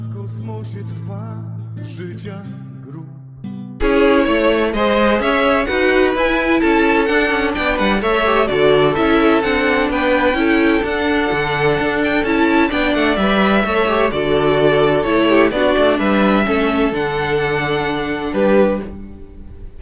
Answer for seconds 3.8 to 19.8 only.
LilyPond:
<<
  \new Staff \with { instrumentName = "violin" } { \time 4/4 \tempo 4 = 128 cis''2 dis''4 e''4 | fis''4 gis''4 a''4 fis''4 | g''8 fis''8 e''4 d''4 e''4 | fis''4 g''2 fis''4~ |
fis''4. g''8 a''4 g''8 fis''8 | e''2 d''2 | cis''4 d''4 e''2 | fis''2. b'4 | }
  \new Staff \with { instrumentName = "violin" } { \time 4/4 gis'4 cis''4 c''4 cis''4 | b'2 a'2 | d''8 b'8 cis''4 a'2~ | a'4 b'4 a'2~ |
a'2. d''4~ | d''4 cis''4 a'2~ | a'8 g'8 fis'4 b'4 a'4~ | a'2. g'4 | }
  \new Staff \with { instrumentName = "viola" } { \time 4/4 e'2 gis'2 | fis'4 e'2 d'4~ | d'4 a'8 g'8 fis'4 e'4 | d'2 e'4 d'4~ |
d'2 e'4 d'4 | b'4 a'8 g'8 fis'2 | e'4 d'2 cis'4 | d'1 | }
  \new Staff \with { instrumentName = "cello" } { \time 4/4 cis'4 a4 gis4 cis'4 | dis'4 e'4 cis'4 d'8 cis'8 | b8 g8 a4 d4 cis'4 | c'4 b4 cis'4 d'4 |
d4 d'4 cis'4 b8 a8 | g4 a4 d2 | a4 b8 a8 g4 a4 | d2. g4 | }
>>